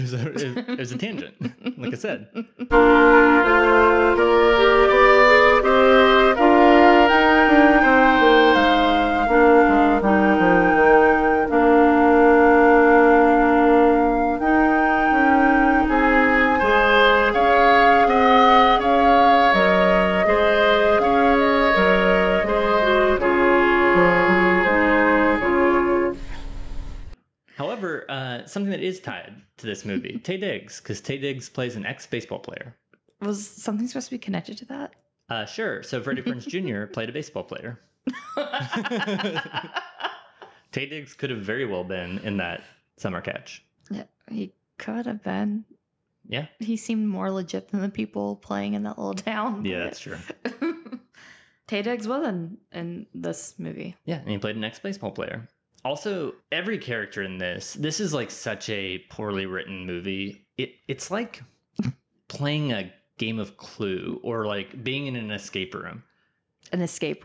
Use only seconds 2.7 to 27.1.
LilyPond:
<<
  \new Staff \with { instrumentName = "flute" } { \time 4/4 \tempo 4 = 82 ais'4 c''4 d''2 | dis''4 f''4 g''2 | f''2 g''2 | f''1 |
g''2 gis''2 | f''4 fis''4 f''4 dis''4~ | dis''4 f''8 dis''2~ dis''8 | cis''2 c''4 cis''4 | }
  \new Staff \with { instrumentName = "oboe" } { \time 4/4 f'2 ais'4 d''4 | c''4 ais'2 c''4~ | c''4 ais'2.~ | ais'1~ |
ais'2 gis'4 c''4 | cis''4 dis''4 cis''2 | c''4 cis''2 c''4 | gis'1 | }
  \new Staff \with { instrumentName = "clarinet" } { \time 4/4 d'4 f'4. g'4 gis'8 | g'4 f'4 dis'2~ | dis'4 d'4 dis'2 | d'1 |
dis'2. gis'4~ | gis'2. ais'4 | gis'2 ais'4 gis'8 fis'8 | f'2 dis'4 f'4 | }
  \new Staff \with { instrumentName = "bassoon" } { \time 4/4 ais4 a4 ais4 b4 | c'4 d'4 dis'8 d'8 c'8 ais8 | gis4 ais8 gis8 g8 f8 dis4 | ais1 |
dis'4 cis'4 c'4 gis4 | cis'4 c'4 cis'4 fis4 | gis4 cis'4 fis4 gis4 | cis4 f8 fis8 gis4 cis4 | }
>>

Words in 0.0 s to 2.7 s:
was a, it was a tangent like I said